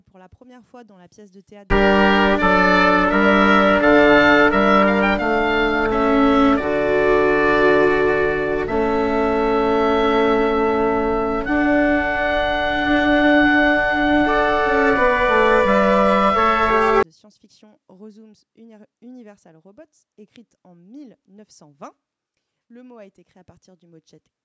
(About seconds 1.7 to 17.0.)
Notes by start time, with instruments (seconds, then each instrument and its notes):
1.70 bassoon G3, cello D4, trumpet G4, oboe A#4
2.37 bassoon F#3, trumpet A4, oboe D5
3.09 bassoon G3, trumpet A#4, oboe E5
3.81 bassoon D3, trumpet A4, oboe F5
4.50 bassoon G3, trumpet A#4, oboe E5
4.86 oboe F5
5.01 oboe G5
5.18 bassoon A3, trumpet A4, oboe F5
5.90 cello C#4, oboe E5
6.56 bassoon D3, cello F#4, oboe D5
8.67 bassoon A3, cello C#4, oboe E5
11.45 bassoon D4, cello D4, oboe F#5
14.25 cello A4, trumpet D5
14.65 bassoon C#4
14.96 bassoon B3, cello B4
15.27 bassoon A3
15.64 bassoon G3, oboe E5
16.35 bassoon A3, cello A4, trumpet C#5
16.69 cello G4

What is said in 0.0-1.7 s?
pour la première fois dans la pièce de théâtre